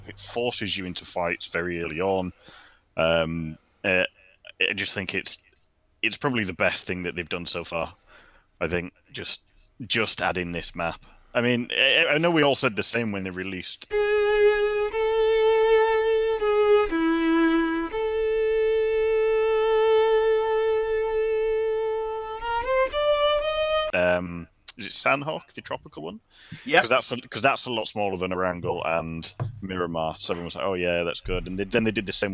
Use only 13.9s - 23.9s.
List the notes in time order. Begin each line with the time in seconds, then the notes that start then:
13.91 G#4
14.91 A4
16.39 G#4
16.90 E4
17.91 A4
22.40 A#4
22.64 C5
22.92 D5
23.41 D#5